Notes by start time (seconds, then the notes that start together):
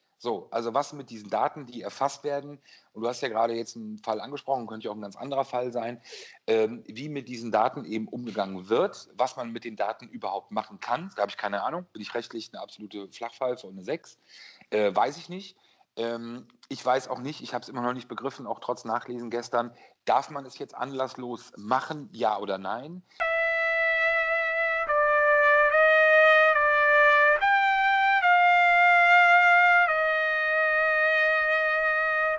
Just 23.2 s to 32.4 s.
23.20 E5
24.87 D5
25.70 D#5
26.54 D5
27.40 G5
28.22 F5
29.87 D#5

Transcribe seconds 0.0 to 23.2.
So, also was mit diesen Daten, die erfasst werden, und du hast ja gerade jetzt einen Fall angesprochen, könnte ja auch ein ganz anderer Fall sein, ähm, wie mit diesen Daten eben umgegangen wird, was man mit den Daten überhaupt machen kann, da habe ich keine Ahnung, bin ich rechtlich eine absolute Flachpfeife und eine 6, äh, weiß ich nicht. Ähm, ich weiß auch nicht, ich habe es immer noch nicht begriffen, auch trotz Nachlesen gestern, darf man es jetzt anlasslos machen, ja oder nein?